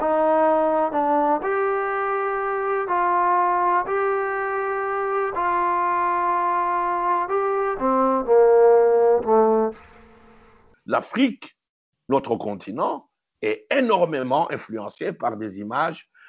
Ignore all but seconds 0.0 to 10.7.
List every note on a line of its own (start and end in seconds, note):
0.00 0.92 D#4
0.92 1.40 D4
1.42 2.88 G4
2.88 3.85 F4
3.86 5.33 G4
5.35 7.28 F4
7.28 7.77 G4
7.79 8.25 C4
8.25 9.22 A#3
9.23 9.72 A3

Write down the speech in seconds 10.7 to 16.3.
L'Afrique, notre continent, est énormément influencé par des images